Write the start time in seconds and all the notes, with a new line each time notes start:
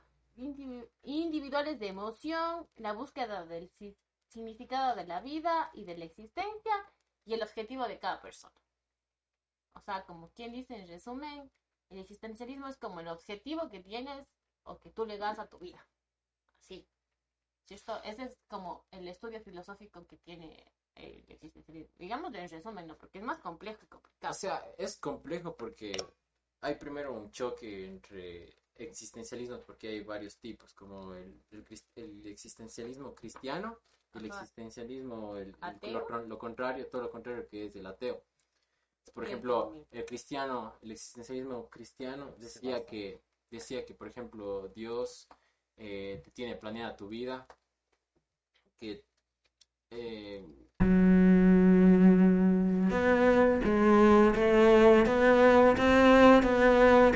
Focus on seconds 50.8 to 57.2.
50.80 F#3
52.90 B3
53.64 G#3
54.35 A3
55.05 B3
55.77 C4
56.42 B3